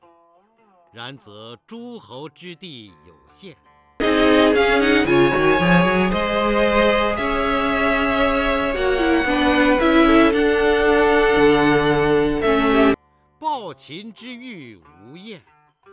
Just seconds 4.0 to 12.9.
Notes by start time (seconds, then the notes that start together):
4.00 C4 D#4 G#4 D#5
4.54 C#4 F5
4.80 D#4 F#5
5.05 C#3 F4 C#5 G#5
5.31 D#3 F#4
5.60 F3 G#4
5.84 F#3
6.10 G#3 C5 D#5
7.16 C#4 C#5 E5
8.73 A#3 F#4 F#5
8.99 E4
9.24 B3 D4 B4
9.79 C#4 E4 E5
10.06 A4
10.33 D4 F#5
11.36 D3
12.41 A3 C#4 E5
12.70 G4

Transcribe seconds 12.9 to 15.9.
暴秦之欲无厌，